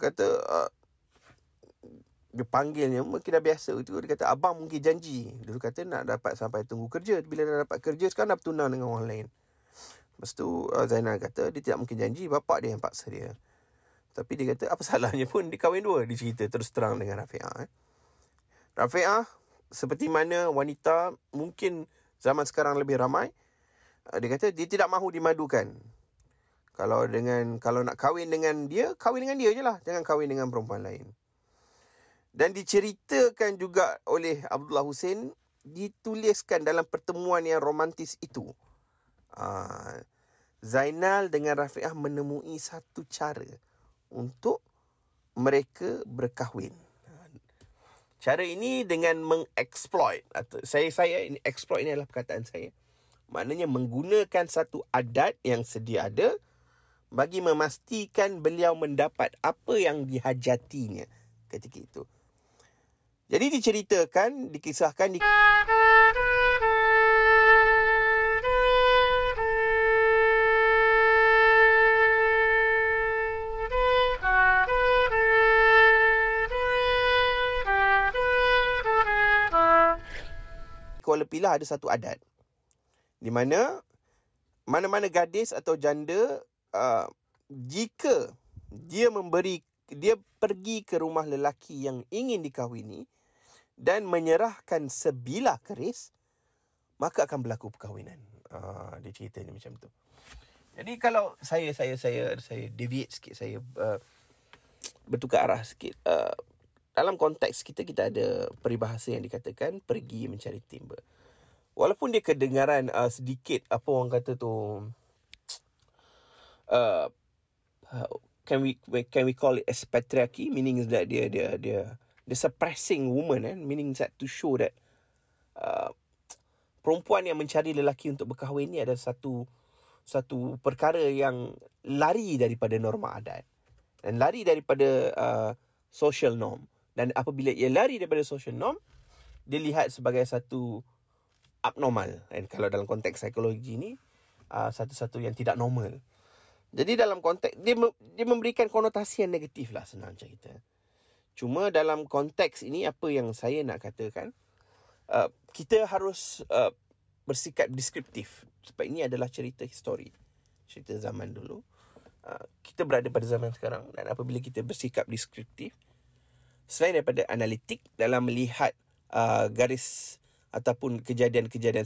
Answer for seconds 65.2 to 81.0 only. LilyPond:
\new Staff \with { instrumentName = "oboe" } { \time 4/4 \tempo 4 = 130 gis'4 a'4 b'4 a'4~ | a'2. b'4~ | b'4 a'2.~ | a'1~ |
a'2~ a'8 b'4 fis'8~ | fis'8 b'4 a'2~ a'8~ | a'8 b'2~ b'8 g'4 | b'4. a'8 gis'4 e'4 | }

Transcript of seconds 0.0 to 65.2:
kata, uh, dia panggilnya mungkin dah biasa itu dia kata abang mungkin janji dia kata nak dapat sampai tunggu kerja bila dah dapat kerja sekarang dah bertunang dengan orang lain Lepas tu uh, Zainal kata dia tidak mungkin janji bapak dia yang paksa dia. Tapi dia kata apa salahnya pun dia kahwin dua. Dia cerita terus terang dengan Rafi'ah. Eh. Rafi'ah seperti mana wanita mungkin zaman sekarang lebih ramai. Uh, dia kata dia tidak mahu dimadukan. Kalau dengan kalau nak kahwin dengan dia, kahwin dengan dia je lah. Jangan kahwin dengan perempuan lain. Dan diceritakan juga oleh Abdullah Hussein dituliskan dalam pertemuan yang romantis itu. Ah, Zainal dengan Rafi'ah menemui satu cara untuk mereka berkahwin. Cara ini dengan mengeksploit atau saya saya ini exploit ini adalah perkataan saya. Maknanya menggunakan satu adat yang sedia ada bagi memastikan beliau mendapat apa yang dihajatinya ketika itu. Jadi diceritakan, dikisahkan di